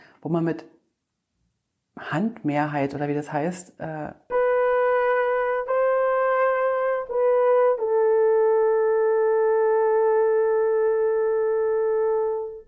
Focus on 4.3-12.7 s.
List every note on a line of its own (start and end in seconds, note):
4.30 5.66 B4
5.66 7.06 C5
7.09 7.78 B4
7.78 12.66 A4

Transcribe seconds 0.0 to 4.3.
wo man mit Handmehrheit oder wie das heißt, äh,